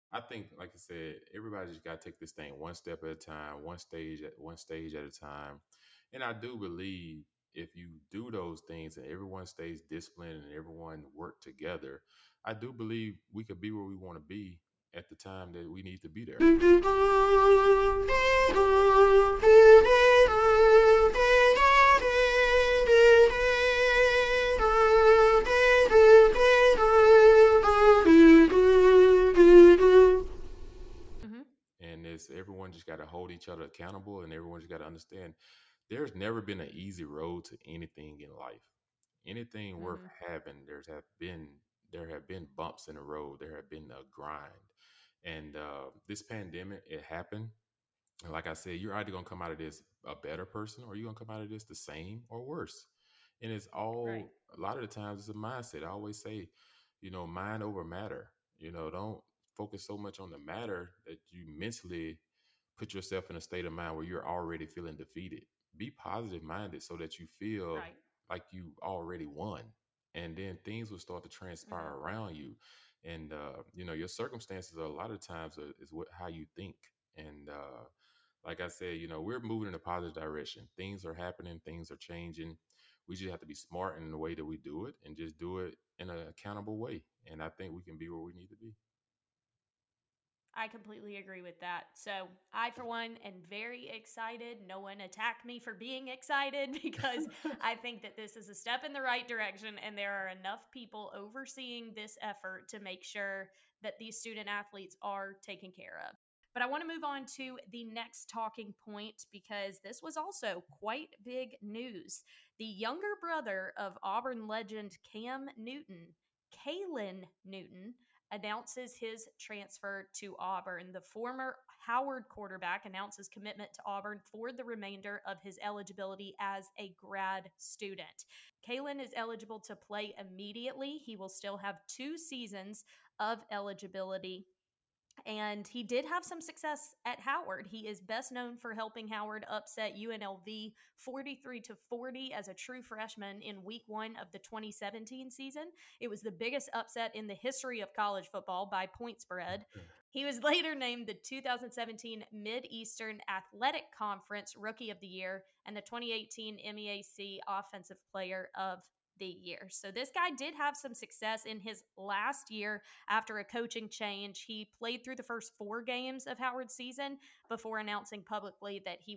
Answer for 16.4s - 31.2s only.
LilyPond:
\new Staff \with { instrumentName = "viola" } { \time 4/4 \tempo 4 = 139 e'8 f'8 g'2. | c''4 g'2 a'4 | b'4 a'2 b'4 | cis''4 b'2 ais'4 |
b'2. a'4~ | a'4 b'4 a'4 b'4 | a'2 gis'4 e'4 | fis'2 f'4 fis'4 | }